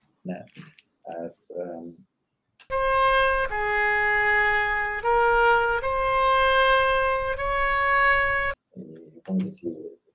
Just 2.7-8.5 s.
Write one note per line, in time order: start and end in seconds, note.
2.70 3.48 C5
3.49 5.03 G#4
5.03 5.81 A#4
5.82 7.37 C5
7.37 8.54 C#5